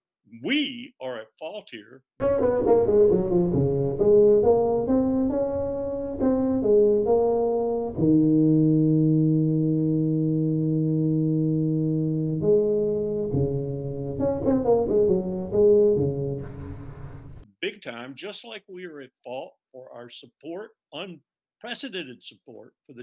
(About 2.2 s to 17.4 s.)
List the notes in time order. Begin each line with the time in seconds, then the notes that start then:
2.20 C#4
2.40 B3
2.66 A#3
2.86 G#3
3.10 F#3
3.30 F3
3.54 C#3
3.99 G#3
4.42 A#3
4.87 C4
5.29 C#4
6.20 C4
6.62 G#3
7.05 A#3
7.98 D#3
12.41 G#3
13.32 C#3
14.19 C#4
14.45 C4
14.64 A#3
14.88 G#3
15.07 F#3
15.52 G#3
15.96 C#3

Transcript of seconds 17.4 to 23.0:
big time, just like we are at fault for our support, unprecedented support for the